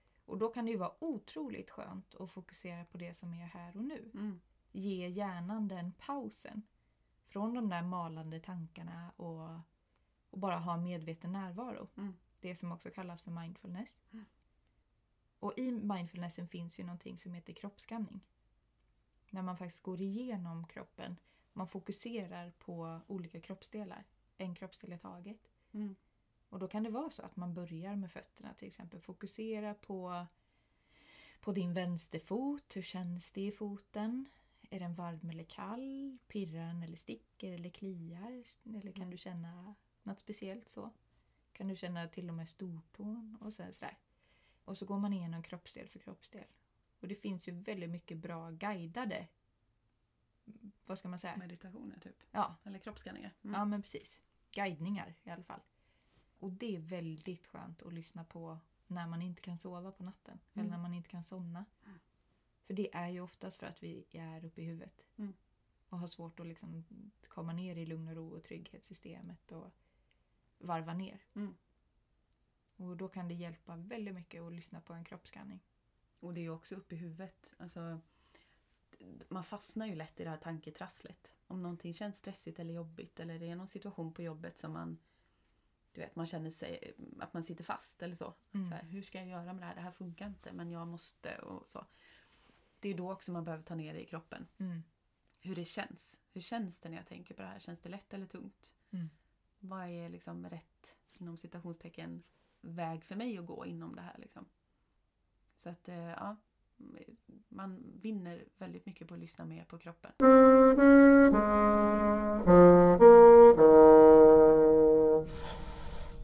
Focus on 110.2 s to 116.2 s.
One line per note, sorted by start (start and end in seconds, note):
110.20 110.76 C4
110.76 111.31 C#4
111.31 112.42 G#3
112.46 112.98 F3
112.98 113.54 A#3
113.56 115.23 D#3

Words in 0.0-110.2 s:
Och då kan det ju vara otroligt skönt att fokusera på det som är här och nu. Mm. Ge hjärnan den pausen. Från de där malande tankarna och, och bara ha medveten närvaro. Mm. Det som också kallas för mindfulness. Mm. Och i mindfulnessen finns ju någonting som heter kroppsskanning. När man faktiskt går igenom kroppen. Man fokuserar på olika kroppsdelar. En kroppsdel i taget. Mm. Och då kan det vara så att man börjar med fötterna till exempel. Fokusera på, på din vänsterfot. Hur känns det i foten? Är den varm eller kall? Pirrar den eller sticker eller kliar? Eller kan Mm. du känna något speciellt så? Kan du känna till och med stortån och sen sådär. Och så går man igenom kroppsdel för kroppsdel. Och det finns ju väldigt mycket bra guidade, vad ska man säga? Meditationer typ. Ja, Eller kroppsskanningar. Mm. ja men precis. Guidningar i alla fall. Och det är väldigt skönt att lyssna på när man inte kan sova på natten. Eller Mm. när man inte kan somna. För det är ju oftast för att vi är uppe i huvudet. Mm. Och har svårt att liksom komma ner i lugn och ro och trygghetssystemet och varva ner. Mm. Och då kan det hjälpa väldigt mycket att lyssna på en kroppsskanning. Och det är ju också uppe i huvudet. Alltså, man fastnar ju lätt i det här tanketrasslet. Om någonting känns stressigt eller jobbigt eller det är någon situation på jobbet som man du vet, man känner sig att man sitter fast eller så. Mm. så här, hur ska jag göra med det här? Det här funkar inte men jag måste och så. Det är då också man behöver ta ner det i kroppen. Mm. Hur det känns. Hur känns det när jag tänker på det här? Känns det lätt eller tungt? Mm. Vad är liksom rätt, inom citationstecken, väg för mig att gå inom det här? Liksom? Så att, eh, ja. Man vinner väldigt mycket på att lyssna mer på kroppen.